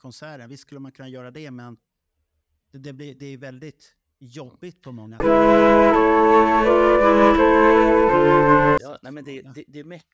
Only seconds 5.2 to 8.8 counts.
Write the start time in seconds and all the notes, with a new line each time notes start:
5.20 G#3 E4 B4 E5
5.91 A3 A4 C#5
6.63 F4 B4 D5
6.99 G#3 E4
7.35 A3 A4 C5
7.73 B4
8.09 D3 F4 C5
8.44 D4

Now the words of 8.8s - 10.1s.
Ja, sätt. nej, men det, det, det är meck